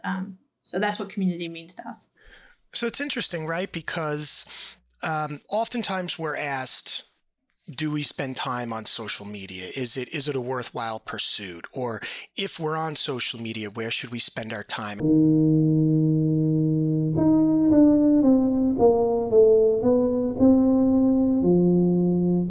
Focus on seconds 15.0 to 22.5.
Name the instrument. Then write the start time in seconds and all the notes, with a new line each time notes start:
tuba
15.00 D#3
17.17 D#4
17.70 D4
18.22 C4
18.78 A#3
19.30 A3
19.82 B3
20.39 C4
21.42 F3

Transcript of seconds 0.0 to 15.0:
Um, so that's what community means to us. So it's interesting, right? Because um, oftentimes we're asked, do we spend time on social media? Is it is it a worthwhile pursuit? Or if we're on social media, where should we spend our time?